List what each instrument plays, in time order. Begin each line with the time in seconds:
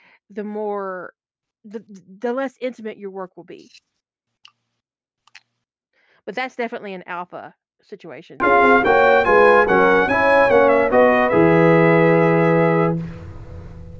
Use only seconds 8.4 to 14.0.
8.40 tuba C#4, trombone F4, horn G#4, trumpet F5
8.62 tuba C4
8.83 tuba A#3, trombone F#4, horn C#5, trumpet G5
9.24 tuba G#3, trombone F4, horn B4, trumpet G#5
9.66 tuba F#3, trombone C#4, horn A#4, trumpet F#5
10.06 tuba C#4, trombone E4, horn C#5, trumpet G#5
10.49 tuba A#3, trombone C#4, trumpet F#5
10.68 trumpet E5
10.90 tuba B3, trombone F#4, horn B4, trumpet D#5
11.29 tuba E3, trombone G#4, trumpet E5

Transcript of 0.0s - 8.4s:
the more the the less intimate your work will be. But that's definitely an alpha situation.